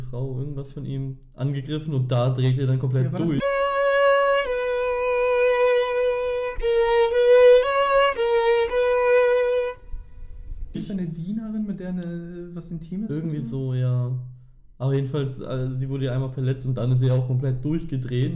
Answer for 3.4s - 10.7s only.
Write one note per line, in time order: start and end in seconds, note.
3.40 4.45 C#5
4.45 6.56 B4
6.61 7.11 A#4
7.11 7.62 B4
7.62 8.15 C#5
8.16 8.68 A#4
8.69 9.74 B4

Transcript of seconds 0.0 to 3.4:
Frau, irgendwas von ihm, angegriffen und da dreht er dann komplett Ja, war das nicht